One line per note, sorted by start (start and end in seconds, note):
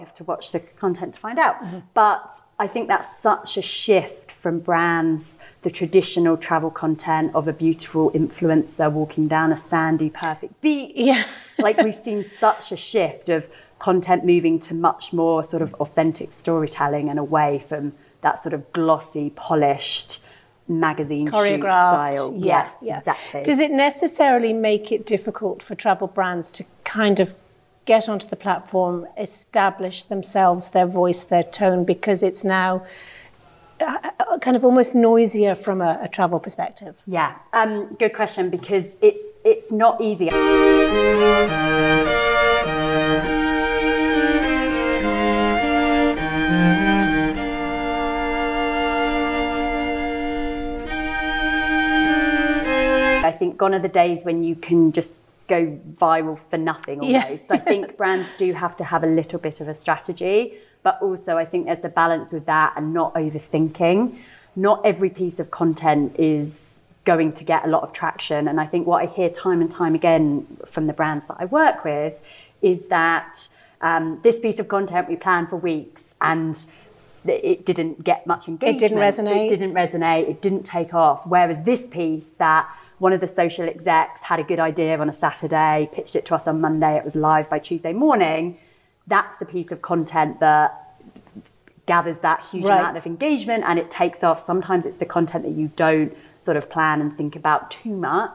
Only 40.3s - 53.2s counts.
40.30 40.90 D#4
40.30 40.86 G4
40.30 40.87 A#4
40.30 41.16 D#5
40.87 41.48 G#3
40.87 41.46 G#4
40.93 41.16 C5
41.16 41.45 D5
41.16 41.48 F5
41.47 42.06 D#3
41.47 43.23 A#4
41.47 42.06 D#5
41.47 42.04 G5
42.04 42.65 A#3
42.04 42.62 D5
42.04 42.63 F5
42.62 43.24 D#3
42.62 43.21 D#5
42.62 45.02 G5
43.22 45.58 D#4
43.22 44.13 D#4
43.22 44.40 A#4
44.13 44.43 D4
44.40 44.70 C4
44.40 45.58 C5
44.70 44.99 A#3
45.01 45.58 G#3
45.01 46.15 F5
45.58 46.16 A#3
45.58 46.16 D4
45.58 52.63 A#4
46.15 46.48 D#3
46.15 47.34 D#4
46.15 47.33 G5
46.48 46.77 F3
46.77 47.06 G3
47.06 47.35 D#3
47.35 50.86 A#3
47.35 50.85 D4
47.35 50.88 F5
50.85 53.20 D#4
50.85 52.04 D#4
50.85 52.64 G5
52.06 52.64 D4
52.63 53.23 C4
52.63 53.22 C5
52.63 53.23 G#5